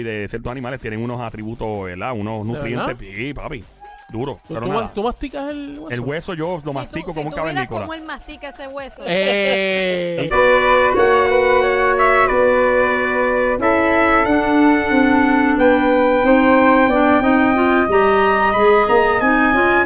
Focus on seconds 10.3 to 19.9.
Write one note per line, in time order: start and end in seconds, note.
10.30 10.95 B3
10.30 13.58 F#4
10.30 10.95 B4
10.30 10.94 D5
10.95 12.27 A#3
10.95 11.28 C#5
10.95 11.96 F#5
11.29 11.61 B4
11.61 12.26 C#5
11.98 12.27 E5
12.26 13.58 B3
12.26 13.58 B4
12.26 13.59 D5
13.58 14.24 C#4
13.58 14.24 E4
13.58 15.59 A4
13.58 14.25 E5
14.25 14.90 D4
14.25 16.23 D4
14.25 15.57 F#5
14.90 15.56 C4
15.57 16.23 B3
15.57 16.25 B4
15.57 17.89 G5
16.23 16.88 C4
16.23 16.89 D#4
16.23 16.88 C5
16.88 17.20 B3
16.88 17.21 D4
16.88 17.21 D5
17.20 17.86 C4
17.20 17.54 D#4
17.20 19.85 D#5
17.54 17.87 F4
17.88 18.54 G3
17.88 18.55 G4
17.88 18.53 A#5
18.53 18.87 G#3
18.53 19.21 G#4
18.53 18.85 B5
18.88 19.20 A#3
18.88 19.20 A#5
19.20 19.52 C4
19.20 19.53 D#4
19.20 19.85 G#5
19.52 19.85 C#4
19.52 19.85 F4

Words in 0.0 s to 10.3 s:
y de ciertos animales tienen unos atributos, ¿verdad? Unos nutrientes. Sí, papi. Duro. ¿Tú, Pero tú nada. ma- tú masticas el hueso? El hueso yo lo Si mastico tú, como si un cavernícola. cómo él mastica ese hueso. Eh.